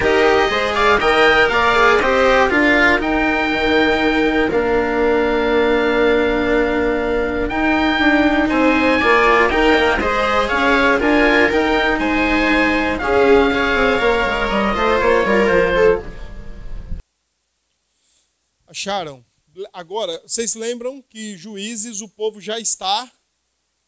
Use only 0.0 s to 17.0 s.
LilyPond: <<
  \new Staff \with { instrumentName = "oboe" } { \time 4/4 \tempo 4 = 120 dis''4. f''8 g''4 f''4 | dis''4 f''4 g''2~ | g''4 f''2.~ | f''2. g''4~ |
g''4 gis''2 g''4 | dis''4 f''4 gis''4 g''4 | gis''2 f''2~ | f''4 dis''4 cis''4 c''4 | }
  \new Staff \with { instrumentName = "viola" } { \time 4/4 ais'4 c''8 d''8 dis''4 d''4 | c''4 ais'2.~ | ais'1~ | ais'1~ |
ais'4 c''4 d''4 ais'4 | c''4 cis''4 ais'2 | c''2 gis'4 cis''4~ | cis''4. c''4 ais'4 a'8 | }
  \new Staff \with { instrumentName = "cello" } { \time 4/4 g'4 gis'4 ais'4. gis'8 | g'4 f'4 dis'2~ | dis'4 d'2.~ | d'2. dis'4~ |
dis'2 f'4 dis'8 ais8 | gis'2 f'4 dis'4~ | dis'2 cis'4 gis'4 | ais'4. f'2~ f'8 | }
  \new Staff \with { instrumentName = "bassoon" } { \time 4/4 dis'4 gis4 dis4 ais4 | c'4 d'4 dis'4 dis4~ | dis4 ais2.~ | ais2. dis'4 |
d'4 c'4 ais4 dis'4 | gis4 cis'4 d'4 dis'4 | gis2 cis'4. c'8 | ais8 gis8 g8 a8 ais8 g8 f4 | }
>>